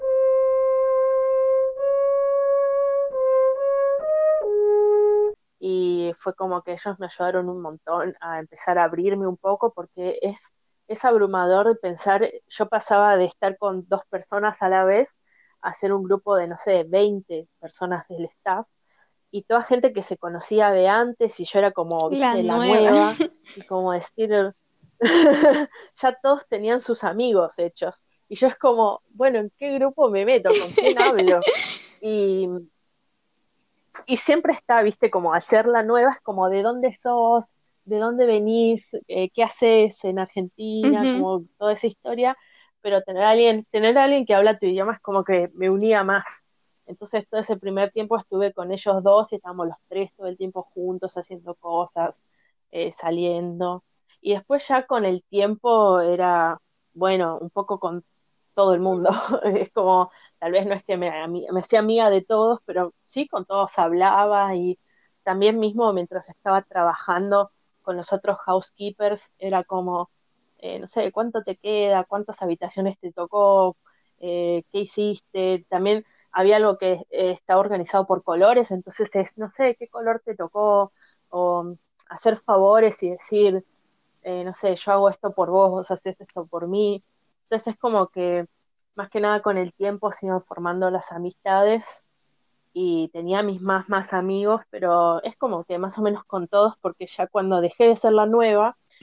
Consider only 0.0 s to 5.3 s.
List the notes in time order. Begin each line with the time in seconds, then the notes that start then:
0.00 C5
1.76 C#5
3.11 C5
3.55 C#5
4.00 D#5
4.41 G#4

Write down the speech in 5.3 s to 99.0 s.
y fue como que ellos me ayudaron un montón a empezar a abrirme un poco porque es, es abrumador pensar, yo pasaba de estar con dos personas a la vez a ser un grupo de, no sé, 20 personas del staff y toda gente que se conocía de antes y yo era como la, nueva. y como decir, ya todos tenían sus amigos hechos y yo es como, bueno, ¿en qué grupo me meto? ¿Con quién hablo? Y, y siempre está, viste, como hacerla nueva, es como de dónde sos, de dónde venís, eh, qué haces en Argentina, como toda esa historia, pero tener a alguien, tener a alguien que habla tu idioma es como que me unía más. Entonces todo ese primer tiempo estuve con ellos dos y estábamos los tres todo el tiempo juntos haciendo cosas, eh, saliendo. Y después ya con el tiempo era, bueno, un poco con todo el mundo. es como tal vez no es que me, me hacía amiga de todos, pero sí con todos hablaba y también mismo mientras estaba trabajando con los otros housekeepers era como, eh, no sé, cuánto te queda, cuántas habitaciones te tocó, eh, qué hiciste, también había algo que eh, estaba organizado por colores, entonces es, no sé, qué color te tocó, o hacer favores y decir, no sé, yo hago esto por vos, vos haces esto por mí, entonces es como que más que nada con el tiempo se iban formando las amistades y tenía mis más, más amigos, pero es como que más o menos con todos, porque ya cuando dejé de ser la nueva,